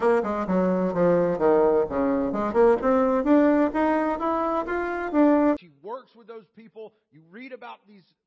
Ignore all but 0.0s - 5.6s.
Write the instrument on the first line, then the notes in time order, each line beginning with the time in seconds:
bassoon
0.00 A#3
0.23 G#3
0.47 F#3
0.93 F3
1.38 D#3
1.89 C#3
2.32 G#3
2.53 A#3
2.81 C4
3.23 D4
3.73 D#4
4.19 E4
4.65 F4
5.12 D4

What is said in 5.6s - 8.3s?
He works with those people. You read about these